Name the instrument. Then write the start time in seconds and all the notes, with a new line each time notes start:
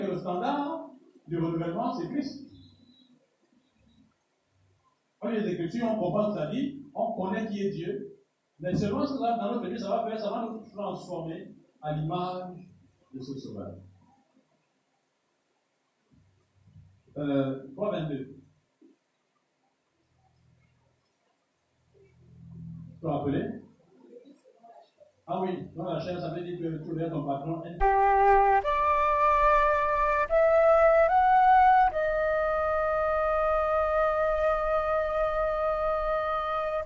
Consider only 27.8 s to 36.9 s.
flute
27.80 G4
28.63 D5
30.29 E5
31.08 F#5
31.91 D#5